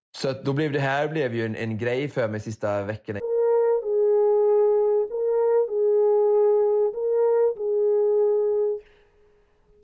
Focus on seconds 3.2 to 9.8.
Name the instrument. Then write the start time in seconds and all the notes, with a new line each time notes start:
horn
3.20 A#4
3.82 G#4
5.10 A#4
5.67 G#4
6.93 A#4
7.56 G#4